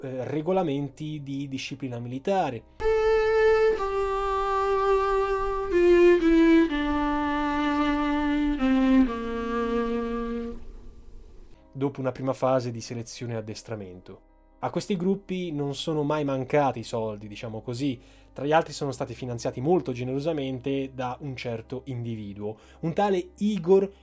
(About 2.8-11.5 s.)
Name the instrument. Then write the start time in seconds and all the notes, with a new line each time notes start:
viola
2.80 A4
3.78 G4
5.71 F4
6.20 E4
6.69 D4
8.58 C4
9.06 A#3